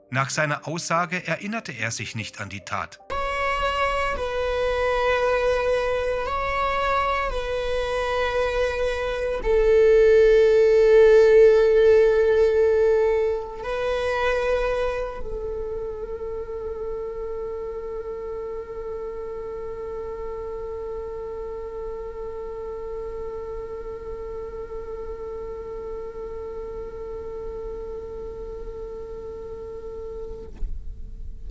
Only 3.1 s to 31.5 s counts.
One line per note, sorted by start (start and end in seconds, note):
3.10 4.15 C#5
4.16 6.26 B4
6.26 7.30 C#5
7.30 9.41 B4
9.43 13.63 A4
13.63 15.20 B4
15.20 30.46 A4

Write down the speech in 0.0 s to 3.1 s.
Nach seiner Aussage erinnerte er sich nicht an die Tat.